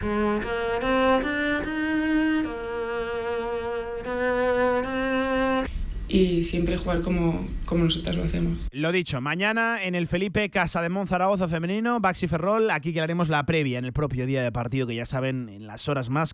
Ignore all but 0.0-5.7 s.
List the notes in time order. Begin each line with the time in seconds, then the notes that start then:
0.01 G#3
0.42 A#3
0.81 C4
1.22 D4
1.64 D#4
2.44 A#3
4.05 B3
4.84 C4